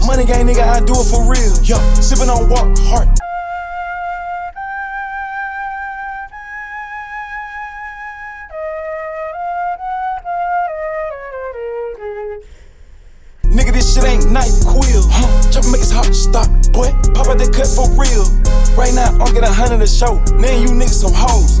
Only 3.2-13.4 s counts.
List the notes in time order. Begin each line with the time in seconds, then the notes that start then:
3.20 F5
4.54 G5
6.31 G#5
8.50 D#5
9.32 F5
9.76 F#5
10.24 F5
10.67 D#5
11.10 C#5
11.31 C5
11.52 A#4
11.98 G#4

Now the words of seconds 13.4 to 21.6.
Nigga, this shit ain't knife quill. Huh, trap make his heart stop. Boy, pop out that cut for real. Right now, I'm getting a hundred a show. Then you niggas some hoes.